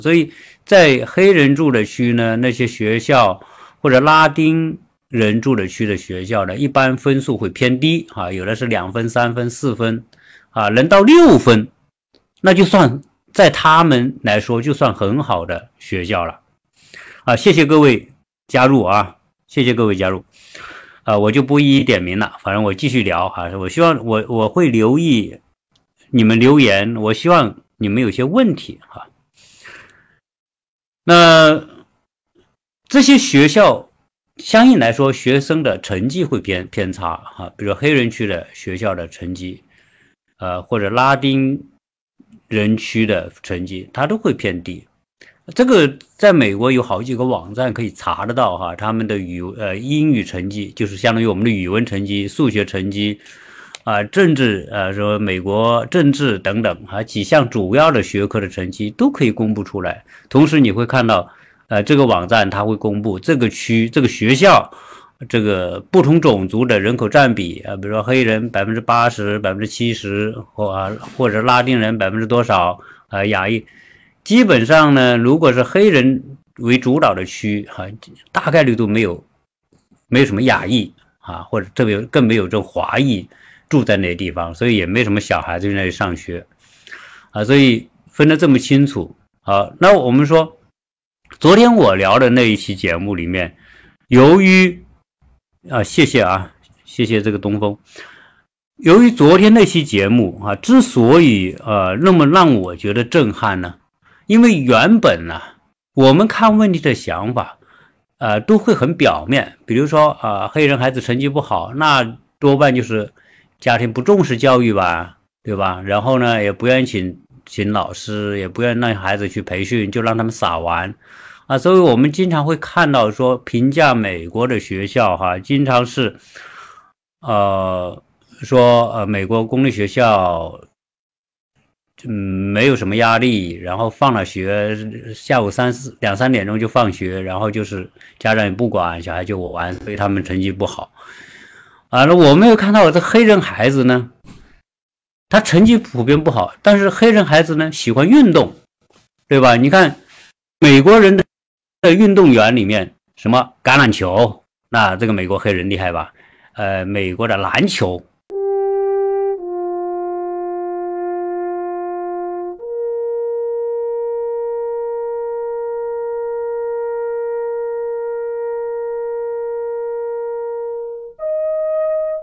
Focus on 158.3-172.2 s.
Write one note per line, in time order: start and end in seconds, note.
158.30 159.37 G4
159.37 162.59 F4
162.59 171.16 A#4
171.18 172.23 D#5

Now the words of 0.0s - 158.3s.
所以在黑人住的区呢，那些学校或者拉丁人住的区的学校呢，一般分数会偏低啊，有的是两分、三分、四分，啊，能到六分，那就算在他们来说就算很好的学校了，啊，谢谢各位加入啊，谢谢各位加入，啊，我就不一一点名了，反正我继续聊哈，我希望我我会留意。你们留言，我希望你们有些问题哈。那这些学校相应来说，学生的成绩会偏偏差哈。比如黑人区的学校的成绩，呃，或者拉丁人区的成绩，它都会偏低。这个在美国有好几个网站可以查得到哈，他们的语呃英语成绩就是相当于我们的语文成绩、数学成绩。啊，政治，呃，说美国政治等等，啊，几项主要的学科的成绩都可以公布出来。同时，你会看到，呃，这个网站它会公布这个区、这个学校，这个不同种族的人口占比啊，比如说黑人百分之八十、百分之七十，或啊，或者拉丁人百分之多少，啊，亚裔，基本上呢，如果是黑人为主导的区，哈，大概率都没有，没有什么亚裔啊，或者特别更没有这华裔。住在那些地方，所以也没什么小孩子在那里上学啊，所以分得这么清楚啊。那我们说，昨天我聊的那一期节目里面，由于啊，谢谢啊，谢谢这个东风。由于昨天那期节目啊，之所以呃那么让我觉得震撼呢，因为原本呢，我们看问题的想法，呃，都会很表面，比如说啊，黑人孩子成绩不好，那多半就是。家庭不重视教育吧，对吧？然后呢，也不愿意请请老师，也不愿意让孩子去培训，就让他们撒玩啊。所以我们经常会看到说，评价美国的学校哈，经常是呃说呃美国公立学校嗯没有什么压力，然后放了学，下午三四两三点钟就放学，然后就是家长也不管，小孩就我玩，所以他们成绩不好。啊，那我没有看到这黑人孩子呢，他成绩普遍不好，但是黑人孩子呢喜欢运动，对吧？你看美国人的运动员里面，什么橄榄球，那这个美国黑人厉害吧？呃，美国的篮球，